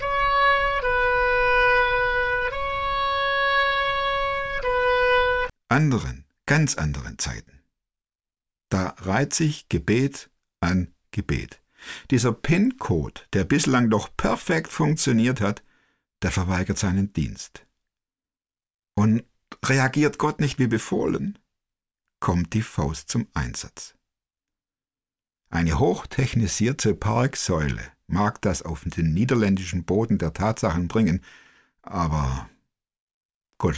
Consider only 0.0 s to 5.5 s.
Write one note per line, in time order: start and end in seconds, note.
0.00 0.82 C#5
0.82 2.51 B4
2.51 4.62 C#5
4.62 5.47 B4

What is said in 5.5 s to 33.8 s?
anderen, ganz anderen Zeiten. Da reiht sich Gebet an Gebet. Dieser PIN-Code, der bislang doch perfekt funktioniert hat, der verweigert seinen Dienst. Und reagiert Gott nicht wie befohlen, kommt die Faust zum Einsatz. Eine hochtechnisierte Parksäule mag das auf den niederländischen Boden der Tatsachen bringen, aber Gott